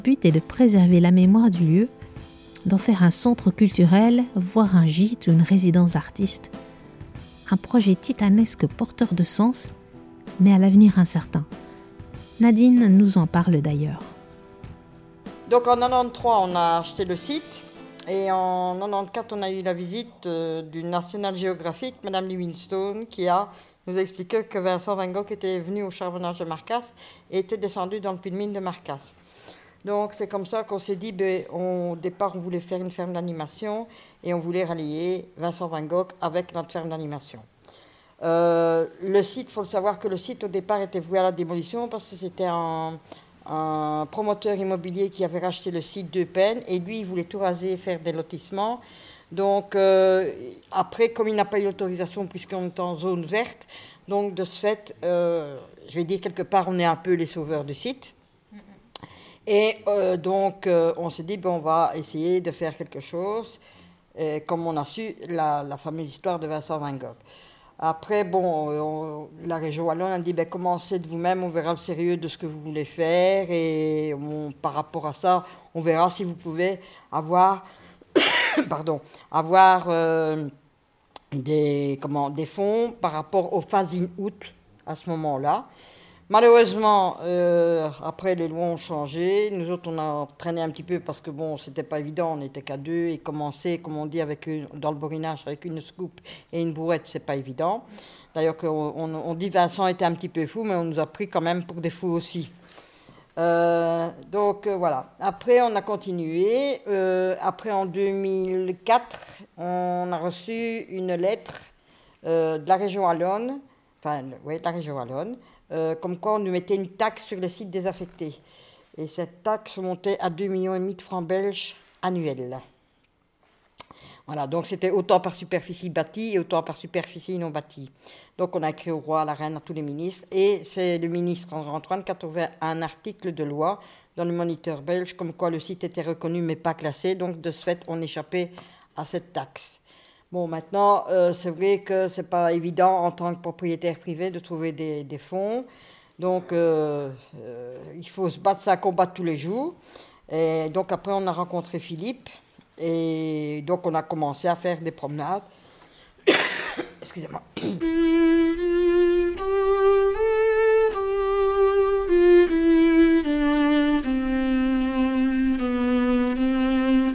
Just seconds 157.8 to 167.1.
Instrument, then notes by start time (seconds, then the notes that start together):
viola
157.81 E4
158.57 F4
159.38 G4
160.14 A4
160.93 G4
162.08 F4
162.48 E4
163.24 D4
164.03 C4
165.59 B3
166.36 C4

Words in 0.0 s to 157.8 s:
but est de préserver la mémoire du lieu, d'en faire un centre culturel, voire un gîte ou une résidence artiste. Un projet titanesque porteur de sens, mais à l'avenir incertain. Nadine nous en parle d'ailleurs. Donc en 93, on a acheté le site. Et en 94, on a eu la visite euh, du National Geographic, Madame Livingstone, qui a nous expliqué que Vincent Van Gogh était venu au charbonnage de Marcas et était descendu dans le puits de mine de Marcas. Donc c'est comme ça qu'on s'est dit, ben, au départ on voulait faire une ferme d'animation et on voulait rallier Vincent Van Gogh avec notre ferme d'animation. Euh, le site, il faut le savoir que le site au départ était voué à la démolition parce que c'était un, un promoteur immobilier qui avait racheté le site de Peine et lui, il voulait tout raser et faire des lotissements. Donc, euh, après, comme il n'a pas eu l'autorisation puisqu'on est en zone verte, donc de ce fait, euh, je vais dire quelque part, on est un peu les sauveurs du site. Et euh, donc, on s'est dit, bon, on va essayer de faire quelque chose, comme on a su la, fameuse histoire de Vincent Van Gogh. Après, bon, euh, la région Wallonne a dit ben, commencez de vous-même, on verra le sérieux de ce que vous voulez faire. Et par rapport à ça, on verra si vous pouvez avoir, pardon, avoir euh, des, comment, des fonds par rapport au phasing out à ce moment-là. Malheureusement, euh, après, les lois ont changé. Nous autres, on a traîné un petit peu parce que, bon, c'était pas évident. On n'était qu'à deux et commencer, comme on dit, avec dans le borinage, avec une scoop et une bourrette, c'est pas évident. D'ailleurs, on, on, dit Vincent était un petit peu fou, mais on nous a pris quand même pour des fous aussi. Euh, donc euh, voilà. Après, on a continué. après, en 2004, on a reçu une lettre de la région Wallonne, enfin, oui, de la région Wallonne, euh, comme quoi on nous mettait une taxe sur les sites désaffectés. Et cette taxe montait à 2,5 millions de francs belges annuels. Voilà, donc c'était autant par superficie bâtie et autant par superficie non bâtie. Donc on a écrit au roi, à la reine, à tous les ministres, et c'est le ministre Antoine qui a trouvé un article de loi dans le moniteur belge comme quoi le site était reconnu mais pas classé, donc de ce fait on échappait à cette taxe. Bon, maintenant, euh, c'est vrai que ce n'est pas évident en tant que propriétaire privé de trouver des, fonds. Donc, euh, euh, il faut se battre, ça combat tous les jours. Et donc, après, on a rencontré Philippe. Et donc, on a commencé à faire des promenades. Excusez-moi.